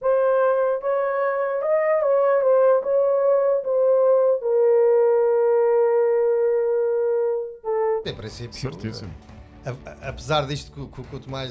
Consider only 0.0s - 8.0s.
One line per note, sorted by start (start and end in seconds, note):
0.01 0.81 C5
0.81 1.62 C#5
1.62 2.02 D#5
2.02 2.41 C#5
2.41 2.82 C5
2.83 3.63 C#5
3.64 4.41 C5
4.41 7.63 A#4
7.63 8.03 A4